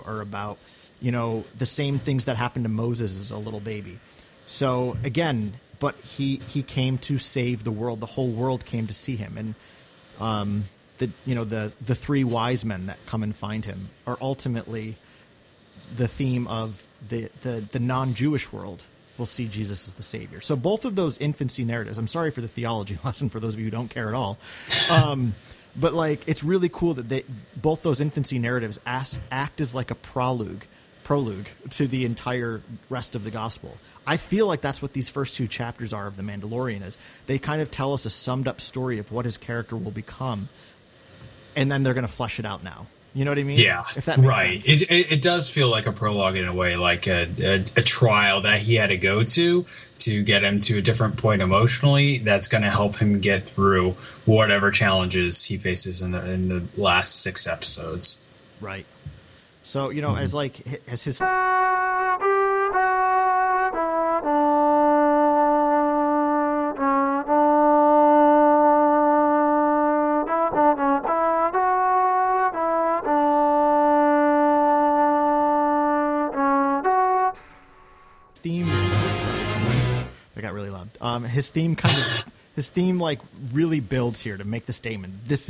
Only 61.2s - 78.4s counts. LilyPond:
\new Staff \with { instrumentName = "trombone" } { \time 4/4 \tempo 4 = 119 fis'2 g'4 fis'4~ | fis'4 e'4 d'2~ | d'2. cis'4 | d'1~ |
d'2 e'8 d'8 cis'8 e'8~ | e'8 fis'2 e'4 d'8~ | d'1~ | d'2 cis'4 fis'4 | }